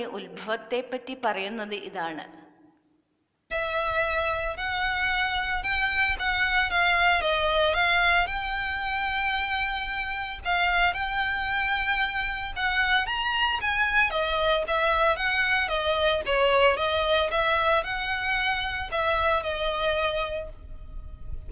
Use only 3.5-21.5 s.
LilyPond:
\new Staff \with { instrumentName = "violin" } { \time 4/4 \tempo 4 = 113 e''2 fis''2 | g''4 fis''4 f''4 dis''4 | f''4 g''2.~ | g''4 f''4 g''2~ |
g''4 fis''4 ais''4 gis''4 | dis''4 e''4 fis''4 dis''4 | cis''4 dis''4 e''4 fis''4~ | fis''4 e''4 dis''2 | }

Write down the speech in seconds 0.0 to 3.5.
ഉത്ഭവത്തെപ്പറ്റി പറയുന്നത് ഇതാണ്.